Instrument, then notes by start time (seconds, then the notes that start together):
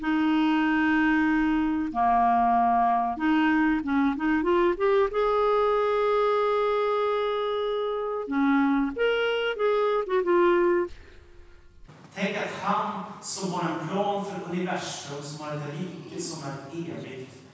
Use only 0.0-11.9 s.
clarinet
0.00 D#4
1.91 A#3
3.17 D#4
3.83 C#4
4.16 D#4
4.42 F4
4.77 G4
5.11 G#4
8.27 C#4
8.95 A#4
9.56 G#4
10.06 F#4
10.23 F4